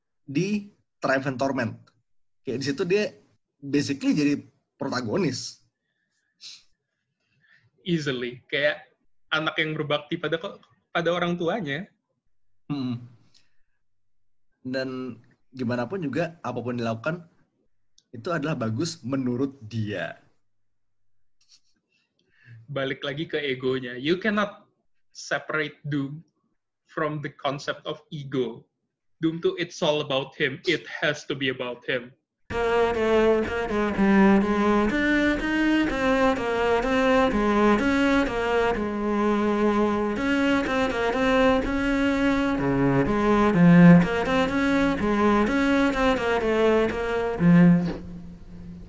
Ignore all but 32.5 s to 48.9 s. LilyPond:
\new Staff \with { instrumentName = "cello" } { \time 4/4 \tempo 4 = 125 ais4 a4 ais8 gis8 g4 | gis4 d'4 dis'4 c'4 | ais4 c'4 gis4 cis'4 | ais4 gis2. |
cis'4 c'8 ais8 c'4 cis'4~ | cis'4 cis4 gis4 f4 | ais8 c'8 cis'4 gis4 cis'4 | c'8 ais8 a4 ais4 f4 | }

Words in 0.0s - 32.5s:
di Triumph and Torment. Kayak di situ dia basically jadi protagonis. Easily. Kayak anak yang berbakti pada pada orang tuanya. Hmm. Dan gimana pun juga apa pun dilakukan itu adalah bagus menurut dia. Balik lagi ke egonya. You cannot separate Doom from the concept of ego. Doom tuh it's all about him. It has to be about him.